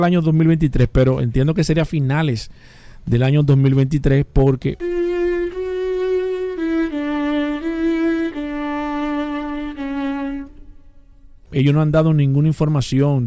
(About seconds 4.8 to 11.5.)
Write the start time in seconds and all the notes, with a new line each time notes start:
4.80 F4
5.52 F#4
6.57 E4
6.91 D4
7.61 E4
8.34 D4
9.76 C#4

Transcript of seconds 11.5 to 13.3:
ellos no han dado ninguna información